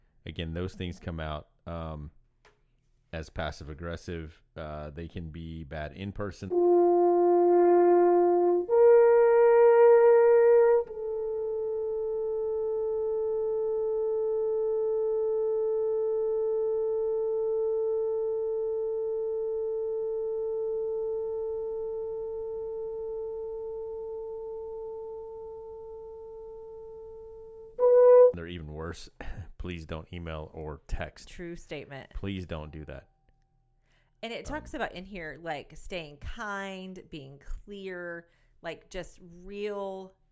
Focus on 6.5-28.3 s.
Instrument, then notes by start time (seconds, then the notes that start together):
horn
6.50 F4
8.68 A#4
10.86 A4
27.78 B4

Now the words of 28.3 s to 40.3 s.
They're even worse. Please don't email or text. true statement Please don't do that. And it talks about in here like staying kind, being clear, like just real